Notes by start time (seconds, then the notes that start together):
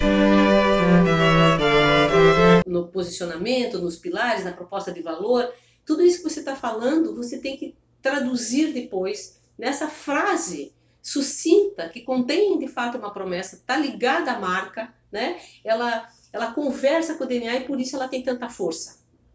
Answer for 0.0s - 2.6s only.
0.00 G3 D4 B4 D5
0.51 G4
0.78 F3
1.05 E3 E5
1.18 C#5
1.58 D3 A4 D5 F5
1.84 B4
2.07 G4 C5 E5
2.14 E3
2.36 F3 A4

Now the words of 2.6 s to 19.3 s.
no posicionamento, nos pilares, na proposta de valor, tudo isso que você está falando, você tem que traduzir depois nessa frase sucinta, que contém de fato uma promessa, está ligada à marca, né? ela, ela conversa com o DNA e por isso ela tem tanta força.